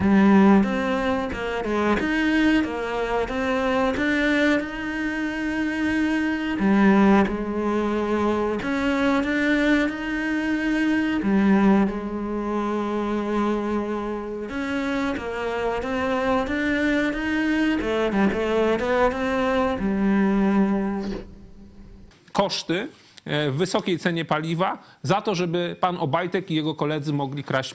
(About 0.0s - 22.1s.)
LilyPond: \new Staff \with { instrumentName = "cello" } { \time 4/4 \tempo 4 = 91 g4 c'4 ais8 gis8 dis'4 | ais4 c'4 d'4 dis'4~ | dis'2 g4 gis4~ | gis4 cis'4 d'4 dis'4~ |
dis'4 g4 gis2~ | gis2 cis'4 ais4 | c'4 d'4 dis'4 a8 g16 a16~ | a8 b8 c'4 g2 | }